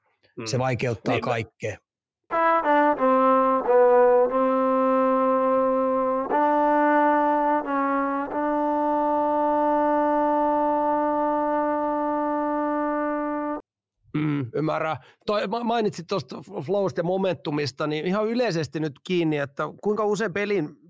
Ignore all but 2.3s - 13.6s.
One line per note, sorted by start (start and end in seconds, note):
2.32 2.63 E4
2.63 2.96 D4
2.97 3.64 C4
3.66 4.29 B3
4.29 6.29 C4
6.31 7.63 D4
7.63 8.30 C#4
8.31 13.60 D4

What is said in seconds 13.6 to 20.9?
Mm, ymmärrän. Toi, mainitsit tuosta flowsta ja momentumista, niin ihan yleisesti nyt kiinni, että kuinka usein pelin,